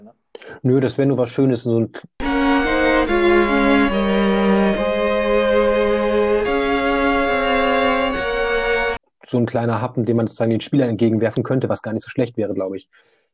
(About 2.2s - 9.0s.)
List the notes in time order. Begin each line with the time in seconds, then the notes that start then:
2.20 A#3 C#4 A#4 F#5
2.65 D#4 C5
3.06 G#3 F4 C#5 F5
3.48 C#4
3.88 G3 A#4 D#5
4.76 G#3 G#4 C5
6.44 C#4 C#5 F5
7.28 C4
8.12 A#3 A#4 F#5